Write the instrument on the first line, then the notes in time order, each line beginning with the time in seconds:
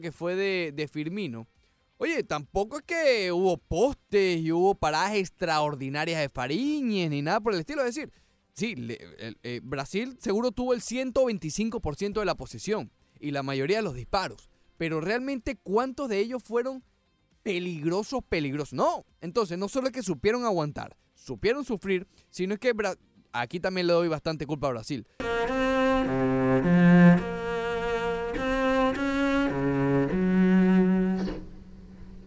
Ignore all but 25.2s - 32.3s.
cello
25.20 A#3
25.48 C4
26.06 C3
26.62 F3
27.18 A#3
28.37 C4
28.95 C#4
29.50 C#3
30.11 F#3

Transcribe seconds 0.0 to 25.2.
que fue de, Firmino. Oye, tampoco es que hubo postes y hubo paradas extraordinarias de Fariñez ni nada por el estilo. Es decir, sí, eh, Brasil seguro tuvo el 125% de la posesión y la mayoría de los disparos. Pero realmente, ¿cuántos de ellos fueron peligrosos, peligrosos? No. Entonces, no solo es que supieron aguantar, supieron sufrir, sino es que aquí también le doy bastante culpa a Brasil.